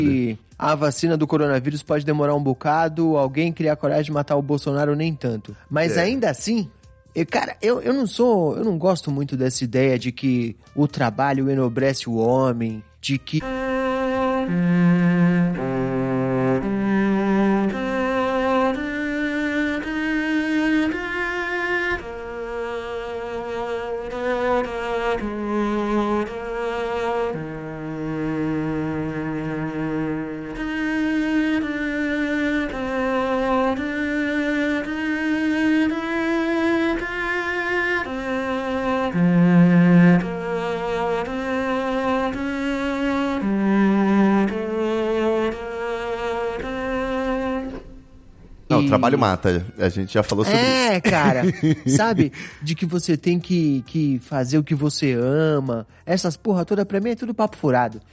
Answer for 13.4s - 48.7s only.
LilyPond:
\new Staff \with { instrumentName = "cello" } { \time 4/4 \tempo 4 = 56 c'4 f4 c4 g4 | c'4 d'4 dis'4 f'4 | ais2 b8 ais8 gis4 | ais4 dis2. |
dis'4 d'4 c'4 d'4 | dis'4 e'4 f'4 c'4 | f4 ais4 c'4 cis'4 | g4 a4 ais4 c'4 | }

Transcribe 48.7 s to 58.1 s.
Não, o trabalho mata. A gente já falou sobre isso. É, cara, sabe? De que você tem que, que fazer o que você ama. Essas porra toda pra mim é tudo papo furado.